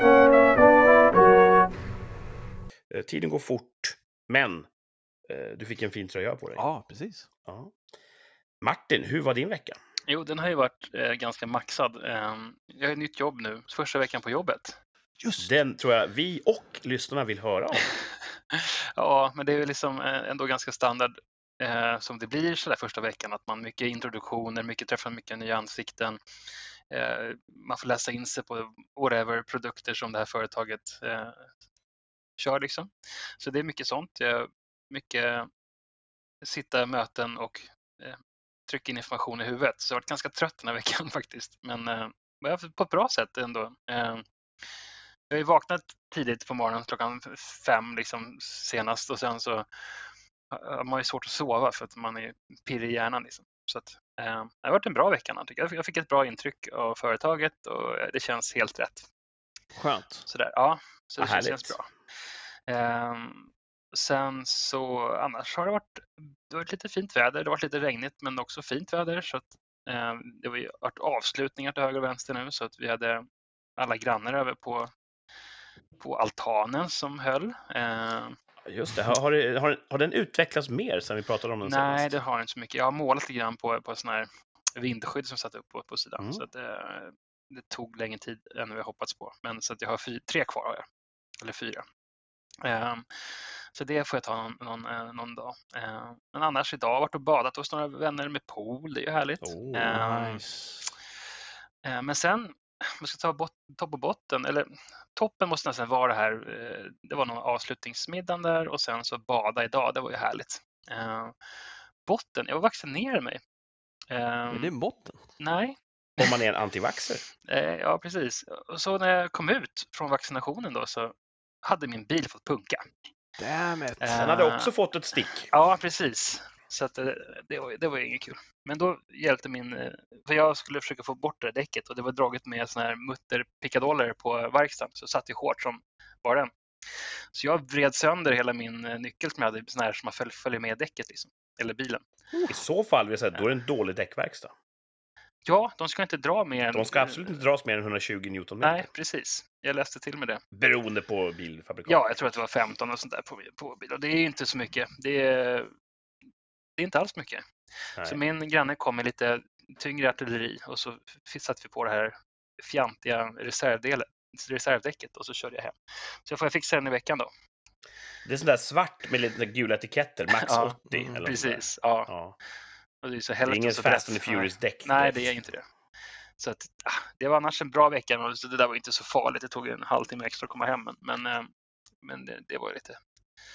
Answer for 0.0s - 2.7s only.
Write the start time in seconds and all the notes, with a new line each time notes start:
0.00 A#3 C#4 C#5 F#5
0.32 E5
0.56 B3 D4 B4 D5
0.85 E4
1.13 F#3 F#4 A#4 C#5